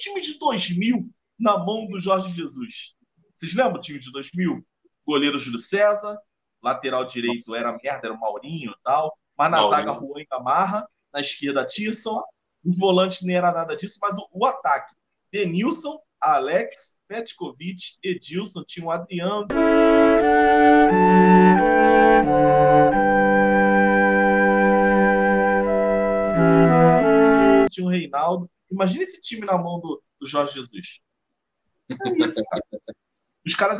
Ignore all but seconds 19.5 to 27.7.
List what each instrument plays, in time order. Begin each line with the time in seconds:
19.50 cello C#4, clarinet E4, horn A4, flute E5
20.20 cello D4, clarinet D4, flute F#5
20.88 cello F#3, flute A5
21.55 cello A3, horn B4, flute G5
22.23 cello D3, horn C5, flute F#5
22.90 cello G3, horn B4, flute G5
25.65 flute E5
26.33 cello E3, clarinet C#4, horn G4
26.67 clarinet B3, horn B4
26.98 cello A3, clarinet C#4, horn A4
27.36 horn G4